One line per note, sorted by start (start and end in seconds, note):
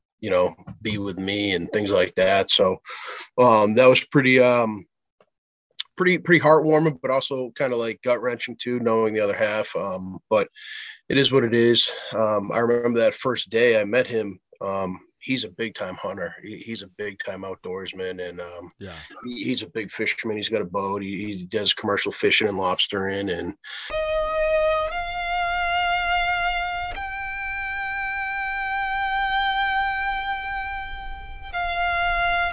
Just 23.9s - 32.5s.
23.90 24.90 D#5
24.90 26.94 F5
26.95 31.52 G5
31.52 32.52 F5